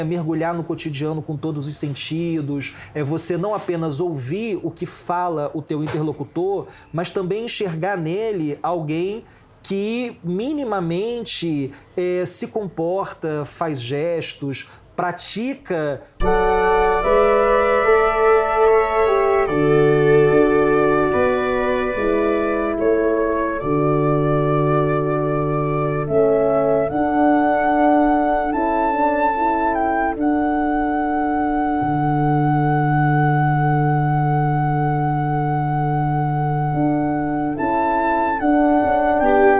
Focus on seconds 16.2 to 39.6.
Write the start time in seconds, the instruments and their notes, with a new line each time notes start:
16.20 tuba F#3, horn A4, viola D5, flute F#5
17.02 tuba G#3, horn B4, flute E5
17.83 tuba A3, horn A4
18.66 viola C#5
19.07 horn G4
19.46 tuba D3, horn F#4, viola A4, flute D5
20.29 tuba D4
21.12 tuba B3, viola B4
21.94 tuba G#3, horn E4
22.76 tuba A3, viola A4, flute C#5
23.59 tuba D3, horn F#4, flute D5
26.06 tuba A3, horn C#4, flute E5
26.89 tuba D4, horn D4, flute F#5
28.52 tuba C#4, horn E4, flute A5
28.92 horn D4
29.36 horn E4
29.73 flute G5
30.16 tuba D4, horn D4, flute F#5
31.81 tuba D3
36.73 tuba D4
37.55 tuba C#4, horn E4, flute A5
38.39 tuba D4, horn D4, flute F#5
38.83 tuba C#4
39.19 tuba B3, viola G4, flute G5